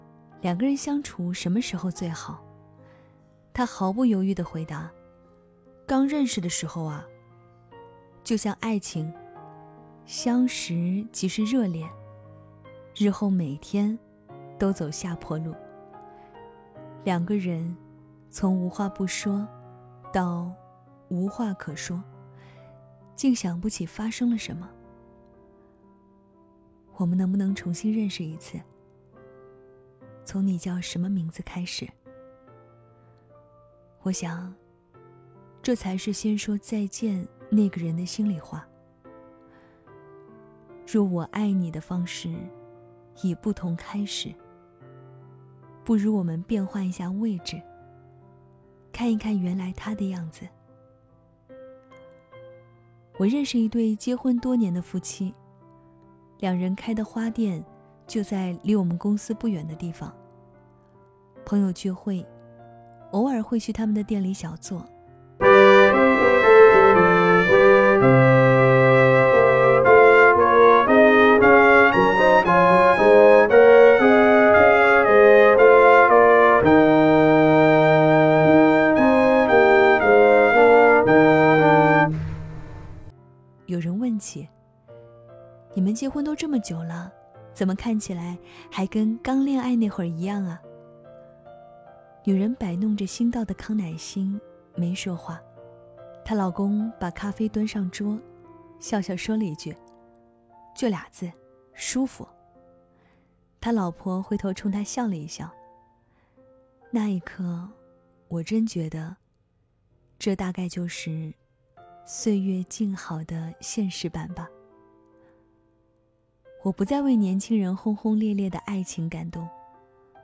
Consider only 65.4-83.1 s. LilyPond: <<
  \new Staff \with { instrumentName = "trumpet" } { \time 4/4 \tempo 4 = 115 d''4 e''2 d''4~ | d''4 e''2.~ | e''8 f''4 cis''4 dis''4 f''8~ | f''8 ais''4 gis''2 fis''8~ |
fis''4. f''4 dis''4 f''8~ | f''8 d''4 g''2~ g''8~ | g''2 gis''4 g''4 | f''2 g''2 | }
  \new Staff \with { instrumentName = "horn" } { \time 4/4 b'4 c''2. | b'4 c''2.~ | c''4. ais'4 gis'4.~ | gis'8 ais'8 c''8 cis''4 c''4 cis''8~ |
cis''8 dis''4. cis''8 c''4.~ | c''8 ais'2.~ ais'8~ | ais'2 c''4 g'4 | c''4 ais'2. | }
  \new Staff \with { instrumentName = "trombone" } { \time 4/4 g'2 a'2 | g'1~ | g'8 f'2 dis'4 cis'8~ | cis'4 dis'8 f'4 dis'4 ais'8~ |
ais'8 gis'2. f'8~ | f'4. dis'2~ dis'8~ | dis'1~ | dis'4 d'4 dis'4 d'4 | }
  \new Staff \with { instrumentName = "tuba" } { \time 4/4 g4 c'8 b8 a8 g8 f4 | g4 c2~ c8 ais8~ | ais8 a4 ais4 c'4 cis'8~ | cis'8 fis4 f8 fis8 gis4 ais8~ |
ais8 c'4 cis'4 gis4 a8~ | a8 ais4 dis2~ dis8~ | dis4 dis'4 c'4 ais4 | gis4 ais4 dis2 | }
>>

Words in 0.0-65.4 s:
两个人相处什么时候最好？他毫不犹豫的回答：刚认识的时候啊，就像爱情。相识即是热恋，日后每天都走下坡路。两个人从无话不说到无话可说，竟想不起发生了什么。我们能不能重新认识一次？从你叫什么名字开始？我想，这才是先说再见那个人的心里话。若我爱你的方式已不同开始，不如我们变换一下位置，看一看原来他的样子。我认识一对结婚多年的夫妻，两人开的花店就在离我们公司不远的地方。朋友聚会，偶尔会去他们的店里小坐。